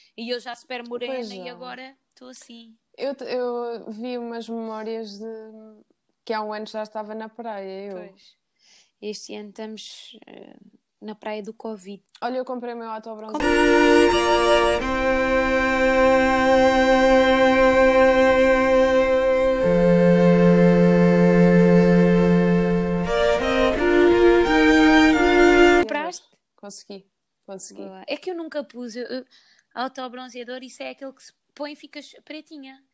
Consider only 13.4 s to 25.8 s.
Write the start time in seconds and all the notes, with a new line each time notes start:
13.40 D4 F4 A#4 A#5
14.11 A#3 D5
14.78 C4 E4 C5 G5
19.60 F3 A4 F5
23.04 A#3 A#4 D5
23.39 C4 D#5
23.76 D4 F4 A#4
24.11 A#3
24.44 D#4 G5
25.12 D4 F4 F5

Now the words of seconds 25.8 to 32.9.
Compraste? Consegui, consegui. Boa. É que eu nunca pus eu, eu, autobronzeador, isso é aquele que se põe e ficas pretinha.